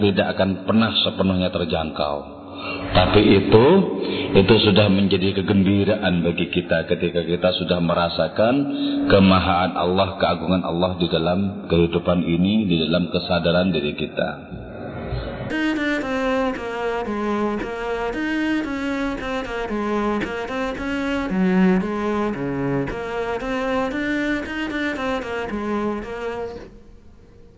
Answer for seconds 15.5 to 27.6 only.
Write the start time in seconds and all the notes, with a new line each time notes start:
15.50 D#4
15.76 D4
16.01 C4
16.56 A#3
17.05 G#3
17.62 A#3
18.13 D#4
18.64 C#4
19.20 C4
19.45 A#3
19.68 G#3
20.23 A#3
20.48 C4
20.77 C#4
21.29 F#3
21.81 G#3
22.34 C#3
22.90 A#3
23.40 C4
23.91 D4
24.46 D#4
24.70 D4
24.96 C4
25.22 A#3
25.50 G#3
26.02 A#3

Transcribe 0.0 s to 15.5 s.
tidak akan pernah sepenuhnya terjangkau. Tapi itu, itu sudah menjadi kegembiraan bagi kita ketika kita sudah merasakan kemahaan Allah, keagungan Allah di dalam kehidupan ini, di dalam kesadaran diri kita.